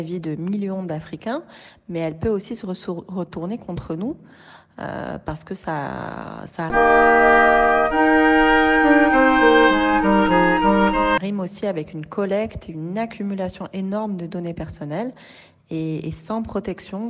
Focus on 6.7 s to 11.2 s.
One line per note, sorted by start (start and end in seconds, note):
6.70 7.90 D#3
6.70 7.90 A#3
6.70 7.90 G4
6.70 7.91 D#5
7.90 8.80 D#4
7.90 11.18 D#4
7.90 9.10 A#4
7.90 9.71 G5
8.82 9.12 D4
9.11 9.40 C4
9.11 10.01 C5
9.40 9.69 A#3
9.69 9.99 G#3
9.69 10.01 G#5
10.01 10.27 G3
10.01 10.30 A#4
10.01 11.18 A#5
10.27 10.57 F3
10.27 10.60 G#4
10.60 10.93 G3
10.60 10.90 A#4
10.92 11.18 G#3
10.92 11.18 C5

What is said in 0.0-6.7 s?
vie de millions d'Africains, mais elle peut aussi se retourner contre nous. Euh, parce que ça, ça